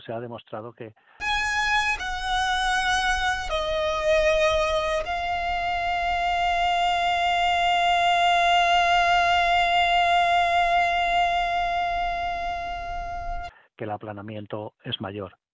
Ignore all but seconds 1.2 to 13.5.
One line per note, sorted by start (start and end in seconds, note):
1.20 1.97 G#5
1.99 3.49 F#5
3.49 5.03 D#5
5.05 13.49 F5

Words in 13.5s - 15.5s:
que el aplanamiento es mayor.